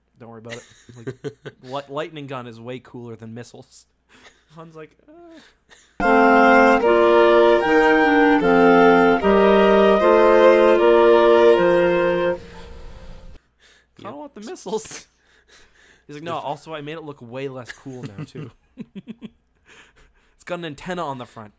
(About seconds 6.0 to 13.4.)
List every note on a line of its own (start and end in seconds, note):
6.00 6.79 A3
6.00 6.83 C4
6.00 6.79 C5
6.00 6.79 F5
6.79 7.58 A#3
6.79 7.63 F4
6.79 8.38 A#4
6.79 7.60 D5
7.60 8.40 D#3
7.60 8.02 D#4
7.60 8.39 G5
8.02 8.42 D4
8.39 9.19 F3
8.39 9.20 C4
8.39 9.18 A4
8.39 9.21 F5
9.20 10.00 G3
9.20 9.99 G4
9.20 9.99 A#4
9.20 10.77 D#5
9.99 10.79 A3
9.99 12.37 F4
9.99 10.78 C5
10.77 11.57 A#3
10.77 12.36 A#4
10.77 11.55 D5
11.55 12.36 F3
11.55 12.34 C5